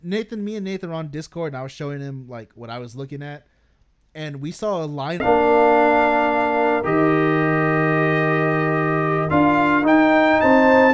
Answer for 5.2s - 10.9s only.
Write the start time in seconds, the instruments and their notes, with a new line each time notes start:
5.20 tuba A#3, trombone D4, horn A#4, trumpet F5
6.83 tuba D#3, trombone G4, trumpet D#5
9.30 tuba D4, trombone F4, trumpet F5
9.82 tuba D#4, trombone D#4, trumpet G5
10.40 tuba C4, horn C5, trumpet A5